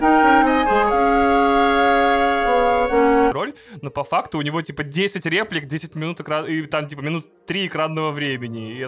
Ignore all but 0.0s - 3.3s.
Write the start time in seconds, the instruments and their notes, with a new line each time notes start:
0.00 clarinet D#4, bassoon D#4, oboe A#4, flute G5
0.22 bassoon C#4
0.41 bassoon C4, oboe D#5, flute G#5
0.65 bassoon G#3, clarinet G#4, oboe C5
0.85 oboe C#5, flute F5
0.92 bassoon C#4
2.44 bassoon B3
2.88 bassoon A#3, clarinet C#4, flute F#5